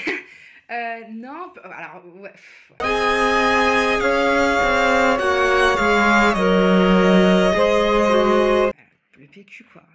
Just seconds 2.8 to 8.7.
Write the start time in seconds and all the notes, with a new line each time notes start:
2.80 C4 G#4 D#5 G#5
4.00 C#4 C#5 F5
4.62 C4
5.18 A#3 F#4 F#5
5.75 G#3 G#4 F5
6.34 F#3 A#4 D#5
7.51 G#3 G#4 C5
8.09 F#4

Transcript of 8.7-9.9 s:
le PQ quoi.